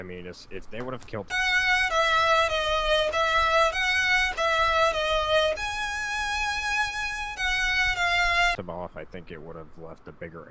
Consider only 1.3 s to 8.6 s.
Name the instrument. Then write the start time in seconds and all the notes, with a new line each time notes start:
violin
1.30 F#5
1.90 E5
2.49 D#5
3.12 E5
3.72 F#5
4.37 E5
4.93 D#5
5.56 G#5
7.36 F#5
7.95 F5